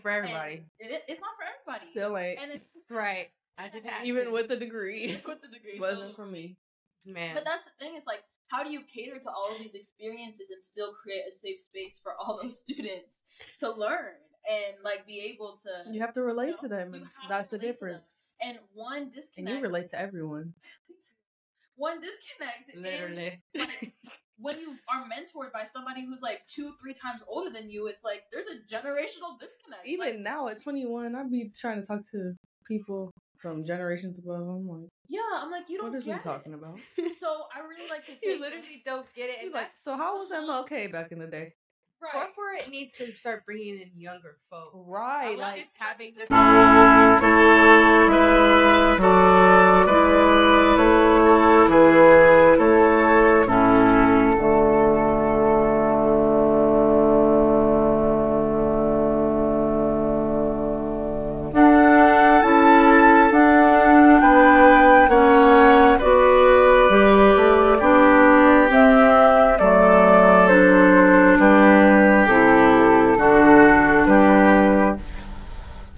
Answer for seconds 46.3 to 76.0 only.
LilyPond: <<
  \new Staff \with { instrumentName = "flute" } { \time 4/4 \tempo 4 = 67 a'4 cis''4 e''4 d''4~ | d''4 cis''4 b'4 cis''4 | a'2. d''4~ | d''1~ |
d''4 fis''4 a''4 fis''4 | g''4 fis''4 d''2~ | d''4 e''4 d''4 c''4 | b'4 a'2 b'4 | }
  \new Staff \with { instrumentName = "oboe" } { \time 4/4 e'4 a'4 b'4 a'4 | b'4. a'8 gis'4 a'4 | e'4 fis'2.~ | fis'1~ |
fis'4 a'2. | b'4 cis''4 b'2 | g'2 a'2 | g'2 fis'4 g'4 | }
  \new Staff \with { instrumentName = "clarinet" } { \time 4/4 cis'4 e'2 fis'4 | e'1 | cis'4 a2.~ | a1~ |
a4 d'4 e'4 d'4~ | d'4 cis'4 fis'4 g'4 | d'4 c'4 a4 d'4~ | d'4 e'4 d'2 | }
  \new Staff \with { instrumentName = "bassoon" } { \time 4/4 a,4 a4 gis4 fis4 | gis4 a4 e4 a4 | a,4 d2.~ | d1~ |
d4 d'4 cis'4 d'4 | b4 ais4 b4 g8 a8 | b4 c'4 fis2 | g4 c4 d4 g4 | }
>>